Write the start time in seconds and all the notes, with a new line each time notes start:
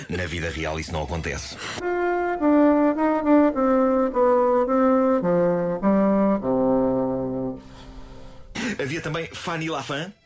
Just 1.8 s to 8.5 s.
1.80 F4
2.39 D4
2.95 D#4
3.23 D4
3.54 C4
4.12 B3
4.66 C4
5.21 F3
5.81 G3
6.41 C3